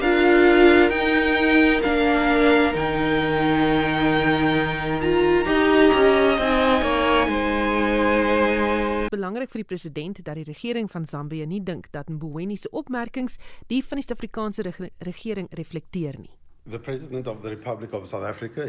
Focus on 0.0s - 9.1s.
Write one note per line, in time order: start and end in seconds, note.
0.00 0.89 D4
0.00 0.91 F4
0.00 5.47 A#4
0.00 0.89 F5
0.89 1.80 D#4
0.89 1.82 D#4
0.89 1.80 G5
1.82 2.75 A#3
1.82 2.72 D4
1.82 2.73 F5
2.72 5.45 D#3
2.72 5.00 D#4
2.72 5.01 G5
5.01 5.45 F4
5.01 6.37 A#5
5.45 5.91 D#4
5.45 6.35 G4
5.45 6.82 D#5
5.93 6.38 C#4
6.38 6.81 C4
6.38 9.09 D#4
6.38 9.09 G#5
6.81 7.27 A#3
6.81 7.27 C#5
7.27 9.09 G#3
7.27 9.09 C5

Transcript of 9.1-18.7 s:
belangrik vir die president dat die regering van Zambië nie dink dat Mboweni se opmerkings die van die Suid-Afrikaanse regering regering reflekteer nie. The President of the Republic of South Africa,